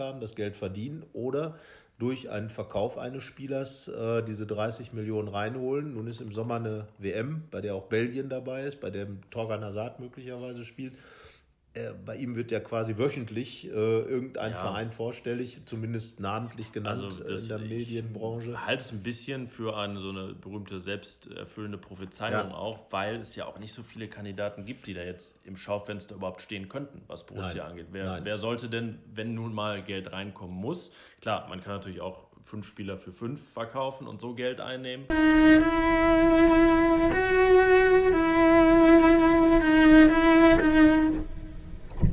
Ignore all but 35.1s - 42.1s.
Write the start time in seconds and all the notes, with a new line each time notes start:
35.10 D#4
35.60 E4
37.12 F#4
38.12 E4
39.60 D#4
40.09 E4
40.59 D#4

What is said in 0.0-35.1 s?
haben, das Geld verdienen, oder durch einen Verkauf eines Spielers äh, diese 30 Millionen reinholen. Nun ist im Sommer eine WM, bei der auch Belgien dabei ist, bei der Torgan Hazard möglicherweise spielt. Äh, bei ihm wird ja quasi wöchentlich äh, irgendein ja. Verein vorstellig, zumindest namentlich genannt also äh, in der Medienbranche. Ich halte es ein bisschen für eine so eine berühmte selbsterfüllende Prophezeiung ja. auch, weil es ja auch nicht so viele Kandidaten gibt, die da jetzt im Schaufenster überhaupt stehen könnten, was Borussia Nein. angeht. Wer, wer sollte denn, wenn nun mal Geld reinkommen muss? Klar, man kann natürlich auch fünf Spieler für fünf verkaufen und so Geld einnehmen.